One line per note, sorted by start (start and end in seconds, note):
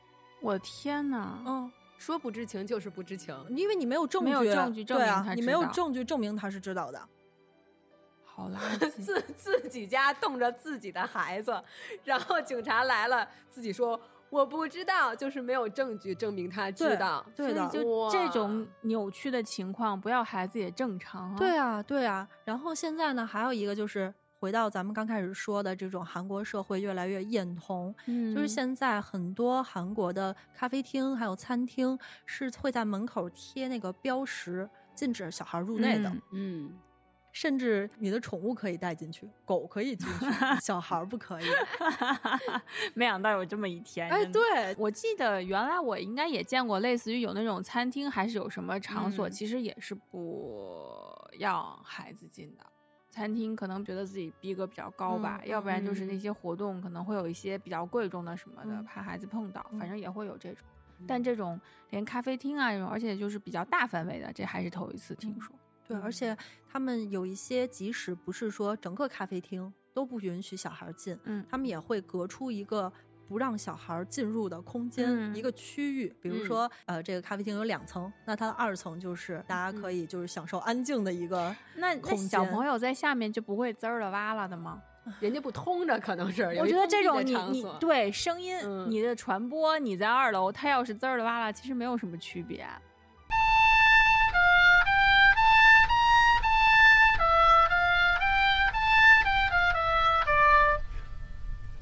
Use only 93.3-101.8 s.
93.30 94.33 A5
94.33 94.85 F5
94.85 95.35 G5
95.35 95.87 A5
95.88 96.40 A#5
96.42 97.18 A5
97.18 97.69 E5
97.69 98.19 F5
98.19 98.71 G5
98.73 99.25 A5
99.25 99.50 G5
99.51 99.73 F5
99.73 100.25 E5
100.26 100.77 D5